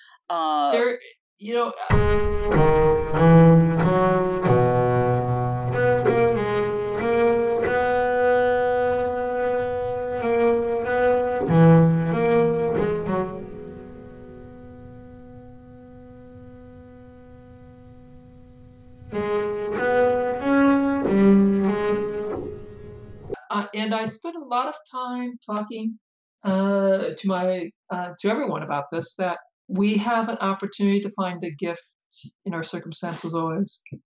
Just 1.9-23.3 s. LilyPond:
\new Staff \with { instrumentName = "double bass" } { \time 4/4 \tempo 4 = 94 gis4 dis4 e4 fis4 | b,2 b8 ais8 gis4 | ais4 b2.~ | b4 ais4 b4 e4 |
ais4 gis8 fis8 b2~ | b1~ | b2. gis4 | b4 cis'4 g4 gis4 | }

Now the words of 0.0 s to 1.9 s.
Uh, there, you know,